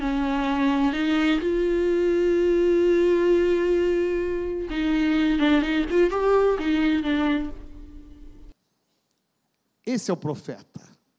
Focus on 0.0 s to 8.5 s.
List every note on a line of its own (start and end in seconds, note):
0.00 0.93 C#4
0.93 1.40 D#4
1.40 4.68 F4
4.70 5.39 D#4
5.39 5.61 D4
5.61 5.85 D#4
5.90 6.10 F4
6.10 6.57 G4
6.58 7.02 D#4
7.02 7.49 D4